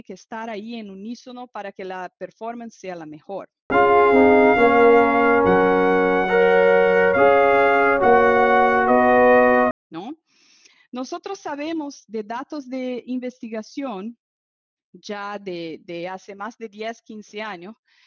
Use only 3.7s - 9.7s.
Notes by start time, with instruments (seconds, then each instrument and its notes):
3.70 tuba C#4, trombone F4, horn G#4, trumpet F5
4.11 tuba C4, trombone D#4
4.56 tuba A#3, trombone C#4, horn A#4
5.45 tuba F#3, trumpet F#5
6.29 trombone A#4, horn C#5
7.13 tuba C#4, trombone G#4, trumpet F5
7.99 tuba A#3, trombone F#4, trumpet F#5
8.85 tuba B3, horn B4, trumpet D#5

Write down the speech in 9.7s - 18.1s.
¿no? Nosotros sabemos de datos de investigación ya de, hace más de 10, 15 años,